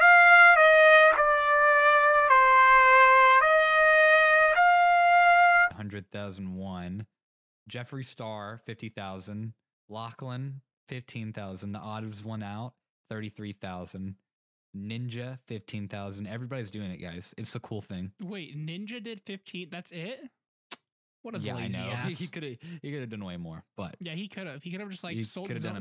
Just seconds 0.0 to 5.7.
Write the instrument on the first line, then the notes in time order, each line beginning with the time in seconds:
trumpet
0.00 F5
0.56 D#5
1.17 D5
2.28 C5
3.41 D#5
4.55 F5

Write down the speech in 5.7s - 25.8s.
hundred thousand one. Jeffree Star fifty thousand. Lachlan fifteen thousand. The Odd 1s Out thirty three thousand. Ninja fifteen thousand. Everybody's doing it, guys. It's a cool thing. Wait, Ninja did fifteen. That's it. What a yeah, lazy ass. he could have he could have done way more, but yeah, he could have. He could have just like sold a